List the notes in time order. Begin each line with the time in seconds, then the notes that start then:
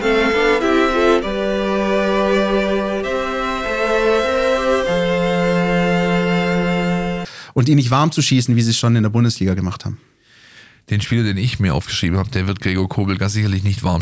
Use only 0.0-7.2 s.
0.00 A3 C4 A4 F5
0.32 B3 D4
0.59 C4 E4 G4 E5
0.92 F4 A4
1.21 G3 G4 B4 D5
3.02 C4 C5 E5
3.64 A3 A4
4.22 C4 A#4
4.56 G4
4.84 F3 A4 F5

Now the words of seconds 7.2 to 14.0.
und ihn nicht warm zu schießen, wie sie es schon in der Bundesliga gemacht haben. Den Spieler, den ich mir aufgeschrieben habe, der wird Gregor Kobel ganz sicherlich nicht warm